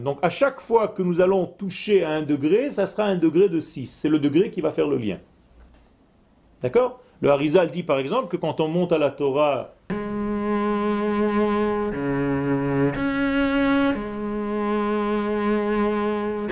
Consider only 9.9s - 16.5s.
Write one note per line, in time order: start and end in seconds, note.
9.90 11.92 G#3
11.92 12.94 C#3
12.95 13.94 C#4
13.94 16.48 G#3